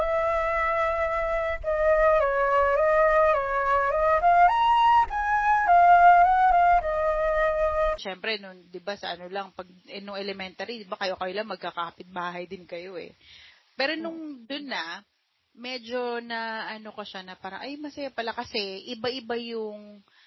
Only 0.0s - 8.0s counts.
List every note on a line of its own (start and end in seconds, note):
0.00 1.59 E5
1.63 2.19 D#5
2.19 2.76 C#5
2.76 3.33 D#5
3.34 3.91 C#5
3.91 4.20 D#5
4.21 4.48 F5
4.48 5.05 A#5
5.10 5.67 G#5
5.67 6.23 F5
6.23 6.51 F#5
6.51 6.80 F5
6.81 7.96 D#5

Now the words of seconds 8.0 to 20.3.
syempre, nung, di ba sa ano lang, pag, eh, nung elementary, di ba kayo-kayo lang magkakapit bahay din kayo eh. Pero nung dun na, medyo na ano ko siya na parang, ay masaya pala kasi iba-iba yung